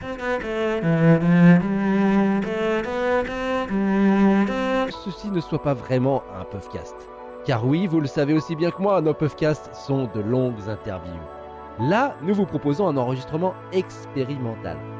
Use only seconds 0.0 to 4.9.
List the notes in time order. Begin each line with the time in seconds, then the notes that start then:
0.01 C4
0.19 B3
0.42 A3
0.82 E3
1.21 F3
1.60 G3
2.44 A3
2.84 B3
3.27 C4
3.69 G3
4.47 C4